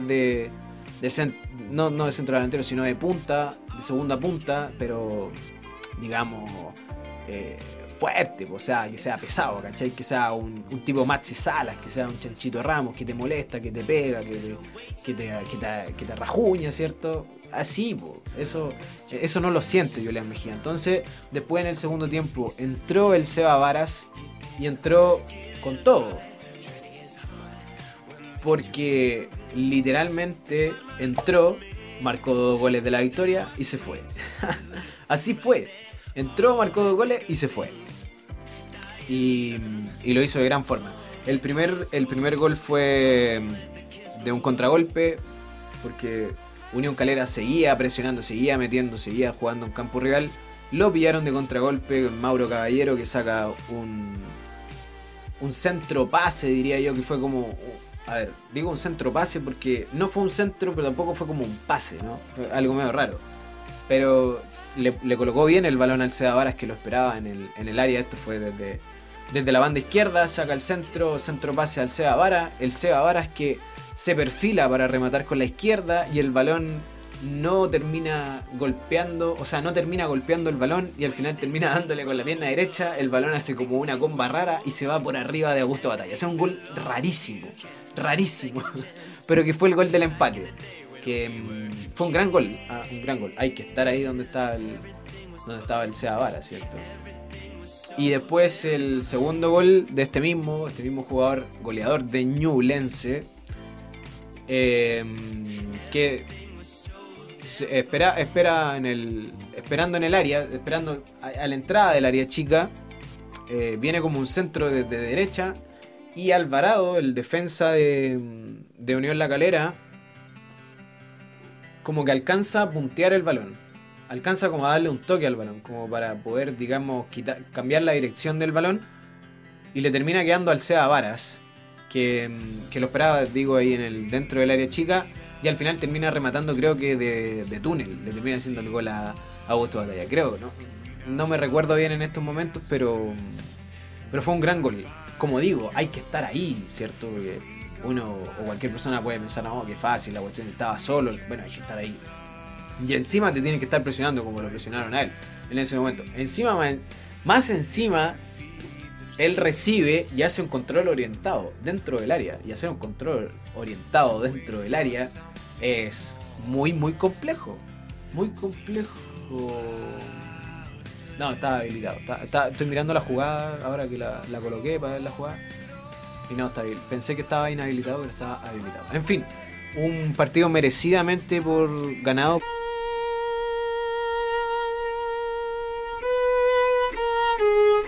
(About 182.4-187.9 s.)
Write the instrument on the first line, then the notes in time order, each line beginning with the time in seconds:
violin
182.40 A#4
186.01 B4
186.95 A#4
187.39 G#4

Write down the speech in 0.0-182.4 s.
es de, de no, no de centro delantero, sino de punta, de segunda punta, pero digamos, eh, fuerte, o sea, que sea pesado, ¿cachai? Que sea un, tipo Maxi Salas, que sea un chanchito Ramos, que te molesta, que te pega, que te, que te, que te, rajuña, ¿cierto? Así, eso, eso no lo siente Julián Mejía. Entonces, después en el segundo tiempo entró el Seba Varas y entró con todo. Porque literalmente entró, marcó dos goles de la victoria y se fue. Así fue. Entró, marcó dos goles y se fue. Y, lo hizo de gran forma. El primer, el primer gol fue de un contragolpe, porque Unión Calera seguía presionando, seguía metiendo, seguía jugando en campo rival. Lo pillaron de contragolpe con Mauro Caballero que saca un, un centro pase, diría yo, que fue como... A ver, digo un centro pase porque no fue un centro, pero tampoco fue como un pase, ¿no? Fue algo medio raro. Pero le, colocó bien el balón al Seba Varas que lo esperaba en el, en el área. Esto fue desde, desde la banda izquierda, saca el centro, centro pase al Seba Varas. El Seba Varas que se perfila para rematar con la izquierda y el balón no termina golpeando, o sea, no termina golpeando el balón y al final termina dándole con la pierna derecha, el balón hace como una comba rara y se va por arriba de Augusto Batalla. Sea, un gol rarísimo, rarísimo, pero que fue el gol del empate que mm, fue un gran gol, ah, un gran gol. Hay que estar ahí donde estaba el, donde estaba el ¿cierto? Y después el segundo gol de este mismo, este mismo jugador goleador de Ñublense, em, que espera, espera en el, esperando en el área, esperando a, la entrada del área chica, eh, viene como un centro de, derecha y Alvarado, el defensa de, de Unión La Calera, como que alcanza a puntear el balón. Alcanza como a darle un toque al balón, como para poder, digamos, quitar, cambiar la dirección del balón. Y le termina quedando al Sea Varas, que, mm, que, lo esperaba, digo, ahí en el, dentro del área chica. Y al final termina rematando, creo que de, túnel. Le termina haciendo el gol a, Augusto Batalla, creo, ¿no? No me recuerdo bien en estos momentos, pero, pero fue un gran gol. Como digo, hay que estar ahí, ¿cierto? Uno o cualquier persona puede pensar, no, qué fácil, la cuestión estaba solo, bueno, hay que estar ahí. Y encima te tienen que estar presionando como lo presionaron a él en ese momento. Encima, más encima, él recibe y hace un control orientado dentro del área. Y hacer un control orientado dentro del área es muy, muy complejo. Muy complejo. No, estaba habilitado. estoy mirando la jugada ahora que la coloqué para ver la jugada. Y no, está bien. Pensé que estaba inhabilitado, pero estaba habilitado. En fin, un partido merecidamente por, ganado